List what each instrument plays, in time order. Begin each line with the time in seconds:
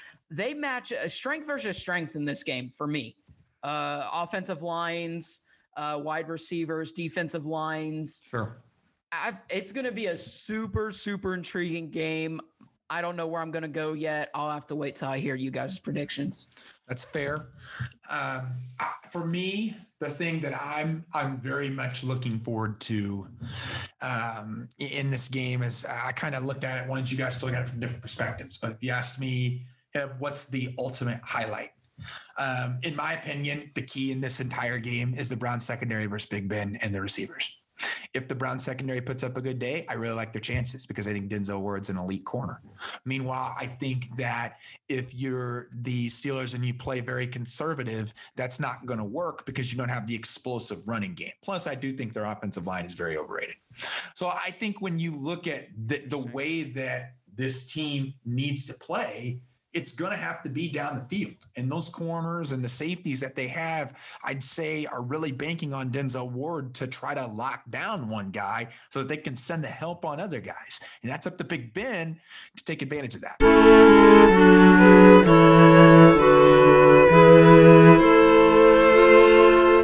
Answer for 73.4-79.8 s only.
73.40 cello A3, clarinet C#4 E4, violin A4
73.87 cello G#3
74.29 cello F#3, clarinet D4 F#4
74.78 clarinet G#4, violin B4
75.22 cello E3, clarinet E4 A4, violin C#5
76.14 cello D3, clarinet F#4, violin B4
77.08 cello E3, clarinet E4 G#4
77.98 cello A3, clarinet A4, violin C5
78.93 clarinet F4